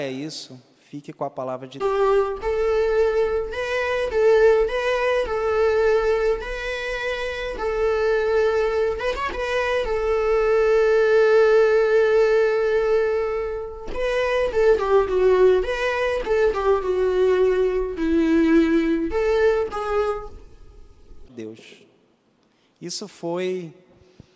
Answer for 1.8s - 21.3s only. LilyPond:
\new Staff \with { instrumentName = "viola" } { \time 4/4 \tempo 4 = 104 g'4 a'2 b'4 | a'4 b'4 a'2 | b'2 a'2~ | a'8 b'16 cis''16 b'4 a'2~ |
a'1~ | a'4 b'4 a'8 g'8 fis'4 | b'4 a'8 g'8 fis'2 | e'2 a'4 gis'4 | }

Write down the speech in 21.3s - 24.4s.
Deus. Isso foi